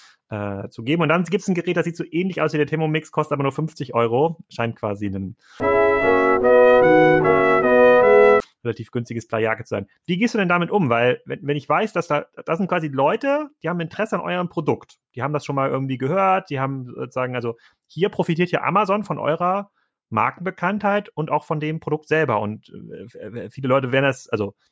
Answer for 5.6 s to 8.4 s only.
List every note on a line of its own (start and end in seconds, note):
5.60 6.01 C#4
5.60 6.00 E4
5.60 6.00 G#4
5.60 6.41 E5
6.00 6.40 A#3
6.00 6.39 C#4
6.00 8.02 F#4
6.39 7.20 B3
6.39 6.80 B3
6.39 6.82 D#5
6.81 7.21 D#3
6.81 7.22 F#5
7.21 7.61 A#3
7.21 7.62 C#4
7.21 7.62 E5
7.61 8.01 B3
7.61 8.40 B3
7.61 8.02 D#5
8.01 8.40 G#3
8.01 8.40 G#4
8.01 8.40 E5